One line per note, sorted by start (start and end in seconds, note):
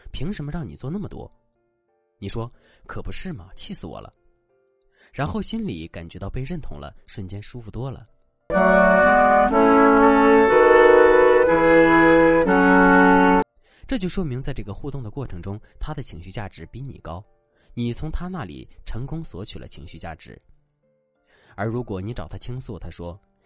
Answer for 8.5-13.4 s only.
8.50 9.02 F#3
8.50 9.01 A3
8.50 9.51 F#4
8.50 9.48 D5
9.01 9.49 G#3
9.01 9.49 B3
9.49 10.47 A3
9.49 10.46 C#4
9.49 10.00 E4
9.49 10.49 C#5
10.00 11.46 A4
10.46 11.48 D#3
10.46 11.45 F#4
10.46 12.45 B4
11.46 12.44 E3
11.46 12.44 E4
11.46 12.44 G#4
12.44 13.42 F#3
12.44 13.42 C#4
12.44 13.42 F#4
12.44 13.42 A4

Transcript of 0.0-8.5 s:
凭什么让你做那么多？”你说：“可不是嘛，气死我了。”然后心里感觉到被认同了，瞬间舒服多了。